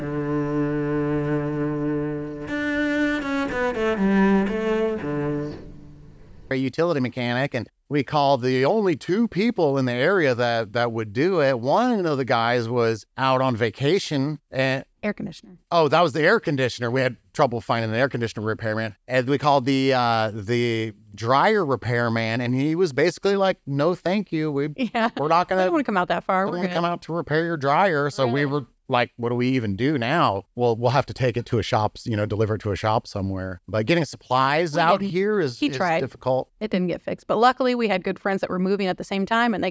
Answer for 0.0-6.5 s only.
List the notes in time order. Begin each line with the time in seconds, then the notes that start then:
0.00 D3
2.48 D4
3.22 C#4
3.51 B3
3.74 A3
3.97 G3
4.48 A3
5.01 D3